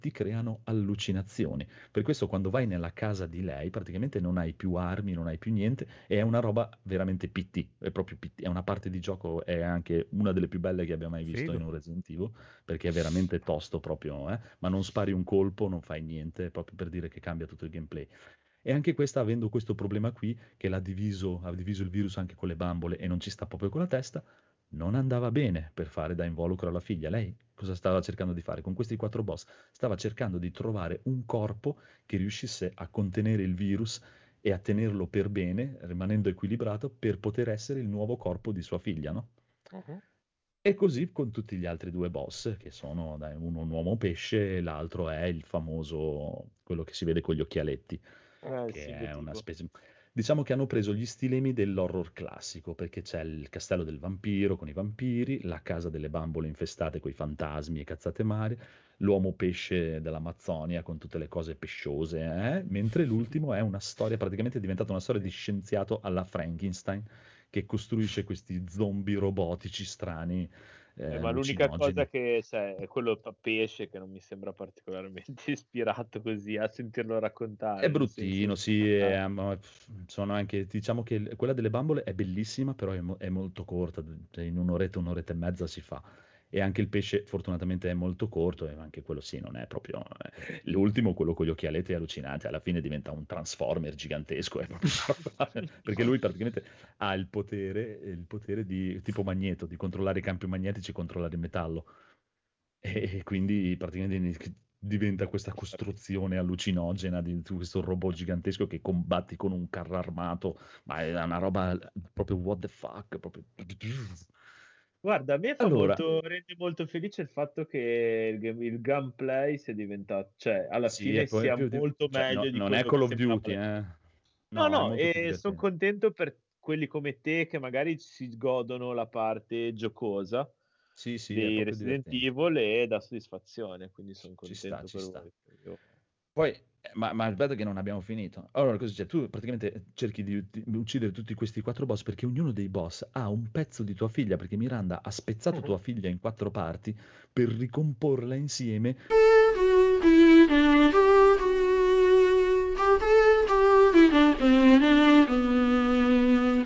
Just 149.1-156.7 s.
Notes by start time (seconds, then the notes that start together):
149.10 A4
149.55 F#4
150.02 E4
150.48 D4
150.92 G4
151.39 F#4
152.77 G4
153.00 A4
153.48 G4
153.93 E4
154.11 D4
154.39 C4
154.80 D4
155.27 B3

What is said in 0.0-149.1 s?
ti creano allucinazioni. Per questo quando vai nella casa di lei praticamente non hai più armi, non hai più niente, e è una roba veramente PT, è proprio PT, è una parte di gioco, è anche una delle più belle che abbia mai visto Figo. in un Resident Evil, perché è veramente tosto proprio, eh? ma non spari un colpo, non fai niente, proprio per dire che cambia tutto il gameplay. E anche questa, avendo questo problema qui, che l'ha diviso, ha diviso il virus anche con le bambole e non ci sta proprio con la testa, non andava bene per fare da involucro alla figlia. Lei cosa stava cercando di fare? Con questi quattro boss stava cercando di trovare un corpo che riuscisse a contenere il virus e a tenerlo per bene, rimanendo equilibrato, per poter essere il nuovo corpo di sua figlia, no? E così con tutti gli altri due boss, che sono dai, uno un uomo pesce e l'altro è il famoso, quello che si vede con gli occhialetti, Eh, che sì, è una specie... Diciamo che hanno preso gli stilemi dell'horror classico, perché c'è il castello del vampiro con i vampiri, la casa delle bambole infestate con i fantasmi e cazzate mare, l'uomo pesce dell'Amazzonia con tutte le cose pesciose, eh? mentre l'ultimo è una storia, praticamente è diventata una storia di scienziato alla Frankenstein, che costruisce questi zombie robotici strani. eh, Eh, ma l'unica cosa che sai, è quello pesce che non mi sembra particolarmente ispirato così a sentirlo raccontare. È bruttino, senso- sì, è- sono anche, diciamo che quella delle bambole è bellissima, però è, mo- è molto corta, cioè in un'oretta, un'oretta e mezza si fa. E anche il pesce fortunatamente è molto corto e anche quello sì, non è proprio... eh, L'ultimo, quello con gli occhialetti è allucinante, alla fine diventa un transformer gigantesco, proprio- perché lui praticamente ha il potere, il potere di tipo magneto, di controllare i campi magnetici e controllare il metallo. E quindi praticamente diventa questa costruzione allucinogena di questo robot gigantesco che combatti con un carro armato, ma è una roba proprio what the fuck, proprio... Guarda, a me Allora- molto, rende molto felice il fatto che il, il gunplay sia diventato, cioè alla Sì, fine sia più di- molto cioè, meglio no- di non è Call of Duty, eh. No, no, molto più e sono contento per quelli come te che magari si godono la parte giocosa Sì, sì, proprio Resident divertente. Evil e dà soddisfazione, quindi sono Ci contento sta, ci sta. voi. Poi, ma, ma aspetta che non abbiamo finito. Allora, cosa c'è? Tu praticamente cerchi di, di uccidere tutti questi quattro boss perché ognuno dei boss ha un pezzo di tua figlia, perché Miranda ha spezzato tua figlia in quattro parti per ricomporla insieme